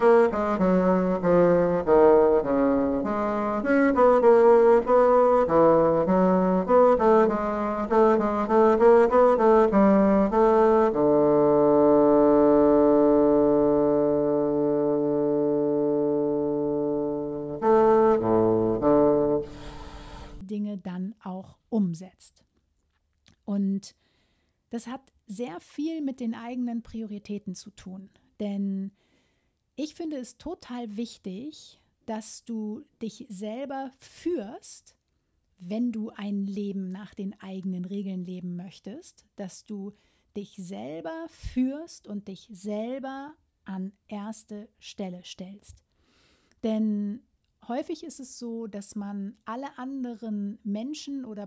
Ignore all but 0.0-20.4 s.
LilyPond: \new Staff \with { instrumentName = "bassoon" } { \time 4/4 \tempo 4 = 99 ais8 gis8 fis4 f4 dis4 | cis4 gis4 cis'8 b8 ais4 | b4 e4 fis4 b8 a8 | gis4 a8 gis8 a8 ais8 b8 a8 |
g4 a4 d2~ | d1~ | d1~ | d4 a4 a,4 d4 | }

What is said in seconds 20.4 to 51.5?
Dinge dann auch umsetzt. Und das hat sehr viel mit den eigenen Prioritäten zu tun, denn ich finde es total wichtig, dass du dich selber führst, wenn du ein Leben nach den eigenen Regeln leben möchtest, dass du dich selber führst und dich selber an erste Stelle stellst. Denn häufig ist es so, dass man alle anderen Menschen oder